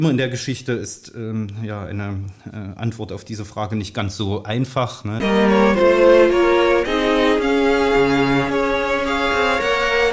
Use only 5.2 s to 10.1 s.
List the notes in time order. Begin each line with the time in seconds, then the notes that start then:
5.20 G3 A#3 A#4 D#5
5.49 C#5
5.73 F4 C5
5.80 A3
6.29 A#3 A#4 C#5
6.84 C4 D#4 G#4 D#5
7.38 C#4 F5
7.95 C#3
8.48 C#4 C#5
9.03 G#4 C#5 F5
9.32 C4
9.57 A#3 A#4 F#5